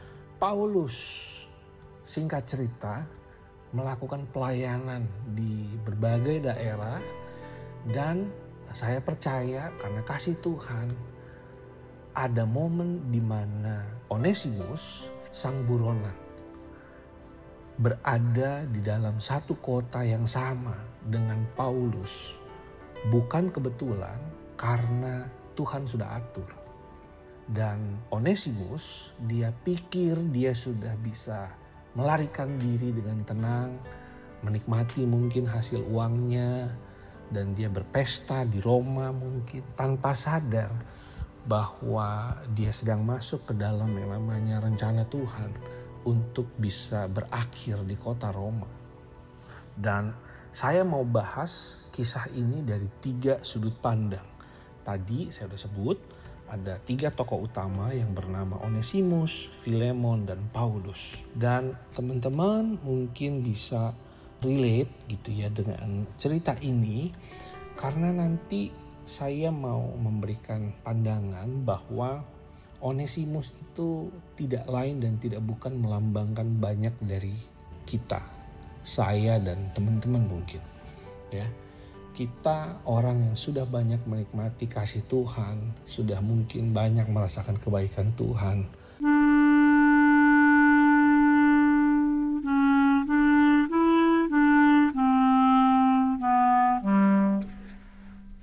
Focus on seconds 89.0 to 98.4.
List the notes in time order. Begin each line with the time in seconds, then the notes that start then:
89.00 D4
92.42 C#4
93.05 D4
93.68 E4
94.28 D4
94.93 C4
96.18 B3
96.80 G3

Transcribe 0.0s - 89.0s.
Paulus singkat cerita melakukan pelayanan di berbagai daerah dan saya percaya karena kasih Tuhan ada momen di mana Onesimus sang buronan berada di dalam satu kota yang sama dengan Paulus bukan kebetulan karena Tuhan sudah atur. Dan Onesimus dia pikir dia sudah bisa melarikan diri dengan tenang, menikmati mungkin hasil uangnya, dan dia berpesta di Roma mungkin tanpa sadar bahwa dia sedang masuk ke dalam yang namanya rencana Tuhan untuk bisa berakhir di kota Roma. Dan saya mau bahas kisah ini dari tiga sudut pandang. Tadi saya sudah sebut ada tiga tokoh utama yang bernama Onesimus, Filemon, dan Paulus. Dan teman-teman mungkin bisa relate gitu ya dengan cerita ini karena nanti saya mau memberikan pandangan bahwa Onesimus itu tidak lain dan tidak bukan melambangkan banyak dari kita, saya dan teman-teman mungkin. Ya, kita orang yang sudah banyak menikmati kasih Tuhan, sudah mungkin banyak merasakan kebaikan Tuhan,